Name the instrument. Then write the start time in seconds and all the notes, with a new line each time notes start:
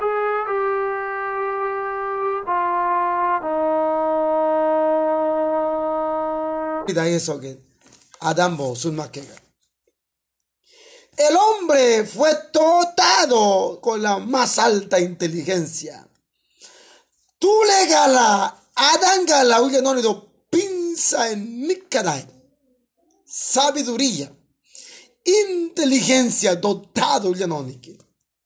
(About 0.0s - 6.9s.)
trombone
0.00 G#4
0.46 G4
2.46 F4
3.42 D#4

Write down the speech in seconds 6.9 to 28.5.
eso que Adambo, su maquega. El hombre fue dotado con la más alta inteligencia. Tú le gala, Adán gala, pinza en mi Sabiduría, inteligencia dotado, no